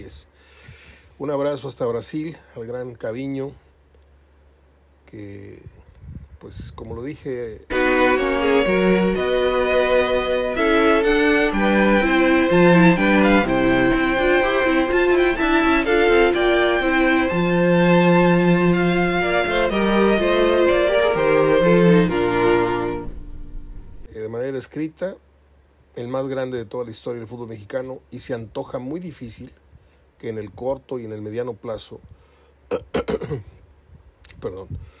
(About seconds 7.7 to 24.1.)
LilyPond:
<<
  \new Staff \with { instrumentName = "violin" } { \time 4/4 \tempo 4 = 125 b'4 cis''2 dis''4~ | dis''2 e''4 fis''4 | g''2 a''4 g''8 f''8 | g''2. a''8 g''8 |
a''4 f''4 g''2 | a''2. f''4~ | f''4 dis''2 d''4 | c''2 ais'2 | }
  \new Staff \with { instrumentName = "violin" } { \time 4/4 fis'4. gis'8 ais'4 b'4~ | b'2 a'2 | b'4 c''2 b'4 | c''1 |
e''4 a'4 d''4 c''4~ | c''1 | d''8 c''8 ais'4 c''4. ais'8~ | ais'4 a'4 f'2 | }
  \new Staff \with { instrumentName = "viola" } { \time 4/4 dis'4 cis'4 fis'2~ | fis'2 e'4 d'4~ | d'4 e'4 f'8 e'8 d'4 | e'4. f'8 g'8 e'8 f'4 |
e'4 f'2 e'4 | f'1~ | f'4 g'4 f'4. g'16 gis'16 | g'4 f'8 dis'8 d'2 | }
  \new Staff \with { instrumentName = "cello" } { \time 4/4 b4 ais4 fis4 b4~ | b2 cis'4 d'4 | g4 c'4 f4 g4 | c4 c'8 d'8 e'8 c'8 f'8 e'8 |
d'8 cis'8 d'8 c'8 ais4 c'4 | f1 | ais8 a8 g4 a4 ais4 | dis4 f4 ais,2 | }
>>